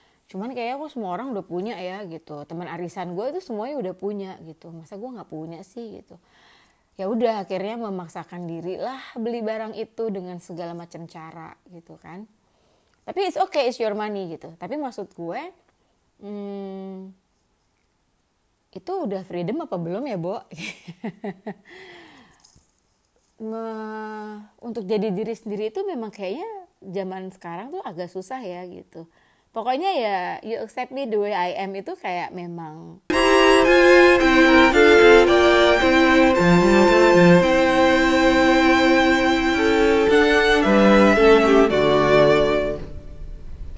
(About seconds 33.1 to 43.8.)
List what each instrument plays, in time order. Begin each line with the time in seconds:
33.10 cello E4, viola G4, violin C5 A#5
33.64 viola F4, cello F4, violin G#5
34.19 cello C4, viola E4, violin G5
34.46 violin A#4
34.71 cello D4, viola F4, violin A4 F5
35.01 cello C4
35.27 cello A#3, violin D5 G5
35.80 cello C4, viola E4, violin C5
36.35 cello F3, viola F4, violin A5
36.61 cello G3
36.88 cello A3
37.14 cello F3
37.40 cello C4, viola E4, violin G5
39.53 cello C#4, violin A4
40.09 cello D4, viola D4, violin F#5
40.61 cello G3, violin B4 E5
41.15 cello A3, viola C#4, violin A4
41.45 violin G4
41.68 cello D3, viola A3, violin F#4 D5